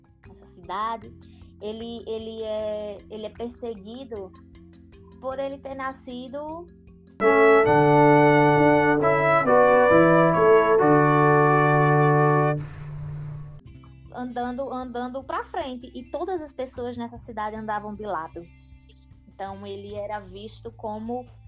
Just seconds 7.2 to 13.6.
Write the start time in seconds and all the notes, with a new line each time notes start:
7.20 A3 C#4 A4 E5
7.64 D3 D4 F#5
8.56 D4
8.99 C#4 E4 E5
9.44 B3 F#4 B4 D5
9.90 E3 E4
10.33 A3 A4 C#5
10.78 D3 F#4 D5